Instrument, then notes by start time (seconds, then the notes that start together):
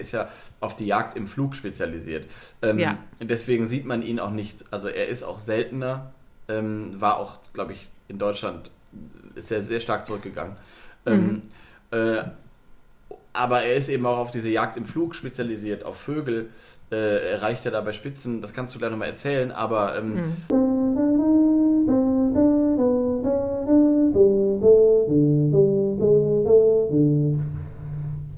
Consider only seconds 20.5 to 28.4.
tuba
20.50 C4
20.95 D4
21.17 D#4
21.87 C4
22.34 D4
22.77 B3
23.23 C#4
23.66 D4
24.14 G3
24.61 A3
25.07 D3
25.52 G3
26.00 G#3
26.45 A3
26.90 D3